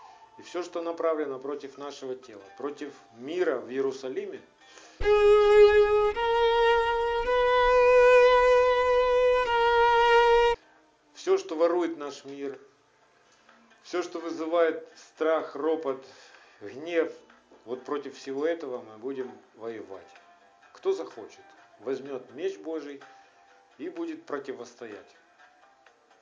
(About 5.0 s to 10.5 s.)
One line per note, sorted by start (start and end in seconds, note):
5.03 6.14 G#4
6.14 7.25 A#4
7.25 9.45 B4
9.45 10.55 A#4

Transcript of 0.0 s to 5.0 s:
И все, что направлено против нашего тела, против мира в Иерусалиме,